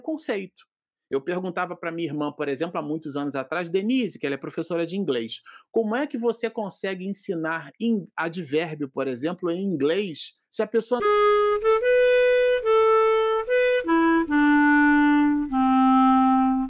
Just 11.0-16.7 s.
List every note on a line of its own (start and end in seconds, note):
11.00 11.60 G#4
11.61 11.81 A4
11.81 12.63 B4
12.63 13.44 A4
13.47 13.84 B4
13.84 14.25 E4
14.27 15.48 D4
15.48 16.69 C4